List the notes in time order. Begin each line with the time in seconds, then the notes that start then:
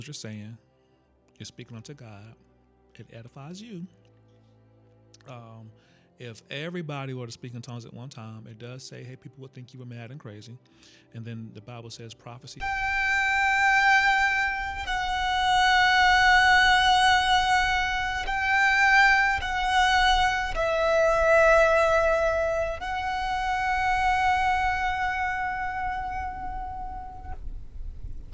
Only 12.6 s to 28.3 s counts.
12.60 G5
14.86 F#5
18.26 G5
19.41 F#5
20.55 E5
22.79 F#5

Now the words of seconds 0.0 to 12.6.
what you're saying, you're speaking unto God. It edifies you. Um, if everybody were to speak in tongues at one time, it does say, hey, people would think you were mad and crazy. And then the Bible says prophecy